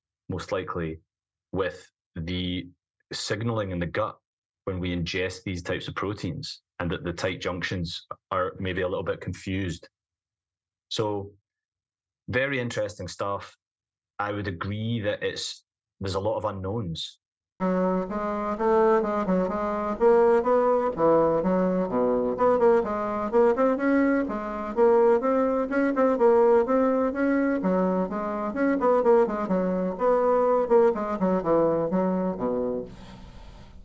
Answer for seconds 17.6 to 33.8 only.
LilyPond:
\new Staff \with { instrumentName = "bassoon" } { \time 4/4 \tempo 4 = 126 fis4 gis4 a4 gis8 fis8 | gis4 ais4 b4 e4 | fis4 b,4 b8 ais8 gis4 | ais8 c'8 cis'4 gis4 ais4 |
c'4 cis'8 c'8 ais4 c'4 | cis'4 fis4 gis4 cis'8 b8 | ais8 gis8 fis4 b4. ais8 | gis8 fis8 e4 fis4 b,4 | }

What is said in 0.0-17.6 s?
most likely, with the signaling in the gut when we ingest these types of proteins, and that the tight junctions are maybe a little bit confused so, very interesting stuff. I would agree that it's there's a lot of unknowns,